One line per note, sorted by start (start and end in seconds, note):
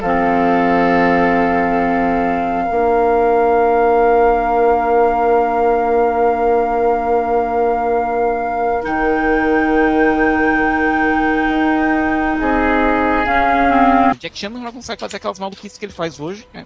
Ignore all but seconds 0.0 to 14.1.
0.00 2.66 F3
0.00 2.67 C4
0.00 2.64 A4
0.00 8.84 F5
2.64 8.85 A#3
2.64 8.82 D4
2.64 12.35 A#4
8.82 11.48 D#3
8.82 13.23 D#4
8.82 12.38 G5
11.48 12.36 D#4
12.38 13.25 C4
12.38 14.12 G#4
12.38 13.25 D#5
13.25 14.12 C#4
13.25 13.70 C#4
13.25 14.12 F5
13.70 14.12 C4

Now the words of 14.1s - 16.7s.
O Jack Chan não consegue fazer aquelas maluquices que ele faz hoje, né?